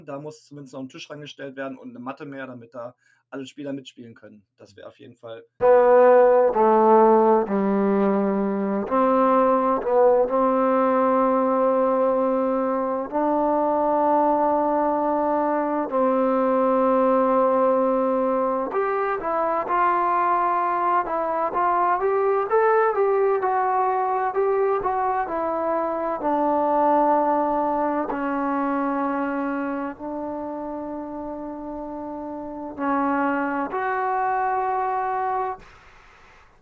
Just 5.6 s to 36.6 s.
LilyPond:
\new Staff \with { instrumentName = "trombone" } { \time 4/4 \tempo 4 = 64 b4 a4 g4. c'8~ | c'8 b8 c'2. | d'2. c'4~ | c'2 g'8 e'8 f'4~ |
f'8 e'8 f'8 g'8 a'8 g'8 fis'4 | g'8 fis'8 e'4 d'2 | cis'2 d'2~ | d'4 cis'4 fis'2 | }